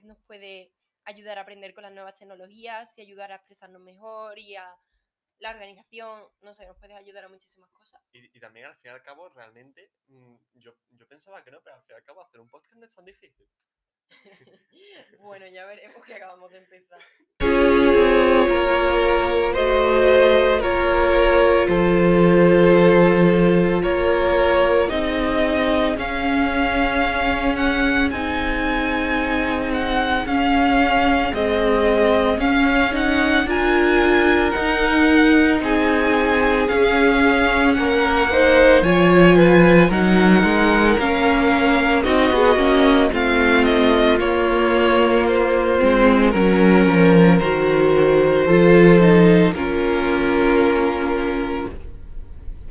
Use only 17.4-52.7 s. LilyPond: <<
  \new Staff \with { instrumentName = "violin" } { \time 4/4 \tempo 4 = 56 cis''2 dis''4 cis''4 | c''2 cis''4 dis''4 | f''4. fis''8 gis''4. fis''8 | f''4 dis''4 f''8 fis''8 gis''4 |
fis''4 gis''4 f''4 fis''4 | gis''4 fis''4 f''4 dis''4 | f''8 dis''8 cis''4 c''4 ais'4 | c''2 ais'2 | }
  \new Staff \with { instrumentName = "violin" } { \time 4/4 gis'4 ais'4 c''4 ais'4 | a'2 ais'4 gis'4~ | gis'1~ | gis'2. ais'4~ |
ais'4 gis'2 ais'8 c''8 | cis''8 b'8 ais'2 fis'4 | f'2. ais'4~ | ais'4 a'4 f'2 | }
  \new Staff \with { instrumentName = "viola" } { \time 4/4 f'2 fis'4 f'4~ | f'2. dis'4 | cis'2 dis'2 | cis'4 gis4 cis'8 dis'8 f'4 |
dis'2 cis'4. dis'8 | f'4 dis'4 cis'4 dis'16 gis'16 cis'8 | c'4 ais4. c'8 cis'4 | fis'4 f'8 dis'8 cis'2 | }
  \new Staff \with { instrumentName = "cello" } { \time 4/4 cis'8 c'8 ais4 a4 ais4 | f2 ais4 c'4 | cis'2 c'2 | cis'4 c'4 cis'4 d'4 |
dis'4 c'4 cis'4 ais4 | f4 fis8 gis8 ais4 c'16 b16 ais8 | a4 ais4. gis8 fis8 f8 | dis4 f4 ais2 | }
>>